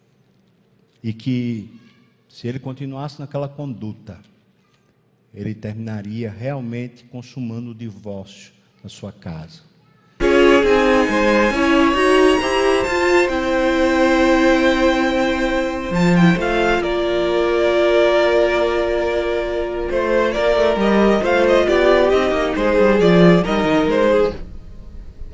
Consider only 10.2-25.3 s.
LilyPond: <<
  \new Staff \with { instrumentName = "violin" } { \time 4/4 \tempo 4 = 136 cis''4 gis''2. | ais''2 a''4 g''4~ | g''1~ | g''4 a''8 g''8 f''4 d''4~ |
d''1~ | d''2 c''4 d''4 | dis''4 f''8 dis''8 d''4 dis''4 | c''4 d''4 dis''4 c''4 | }
  \new Staff \with { instrumentName = "violin" } { \time 4/4 gis'2 c''4 cis''4~ | cis''4 c''2.~ | c''1~ | c''2. ais'4~ |
ais'1~ | ais'2 c''4 ais'4~ | ais'4 c''4 g'2 | gis'2 ais'4. gis'8 | }
  \new Staff \with { instrumentName = "viola" } { \time 4/4 f'4 dis'2 e'4 | fis'4 g'4 f'4 e'4~ | e'1~ | e'4 f'8 e'8 f'2~ |
f'1~ | f'1 | g'4 f'2 dis'4~ | dis'4 f'4 dis'2 | }
  \new Staff \with { instrumentName = "cello" } { \time 4/4 cis'4 c'4 gis4 cis'4 | dis'4 e'4 f'4 c'4~ | c'1~ | c'4 f4 a4 ais4~ |
ais1~ | ais2 a4 ais8 a8 | g4 a4 b4 c'8 ais8 | gis8 g8 f4 g8 dis8 gis4 | }
>>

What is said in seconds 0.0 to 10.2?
E que se ele continuasse naquela conduta, ele terminaria realmente consumando o divórcio na sua casa.